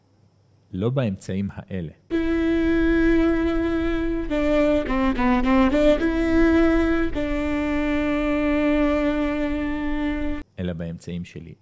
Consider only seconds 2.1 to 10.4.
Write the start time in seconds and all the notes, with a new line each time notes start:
2.11 E4
4.29 D4
4.86 C4
5.16 B3
5.43 C4
5.70 D4
5.99 E4
7.14 D4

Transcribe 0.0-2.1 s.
לא באמצעים האלה,